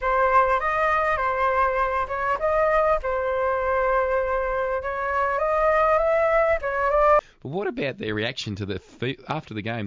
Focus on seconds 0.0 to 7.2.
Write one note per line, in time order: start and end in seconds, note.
0.01 0.59 C5
0.59 1.16 D#5
1.16 2.06 C5
2.08 2.38 C#5
2.39 2.99 D#5
3.02 4.82 C5
4.82 5.38 C#5
5.38 5.98 D#5
5.98 6.58 E5
6.61 6.90 C#5
6.90 7.19 D5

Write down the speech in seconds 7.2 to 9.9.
But what about their reaction to the after the game?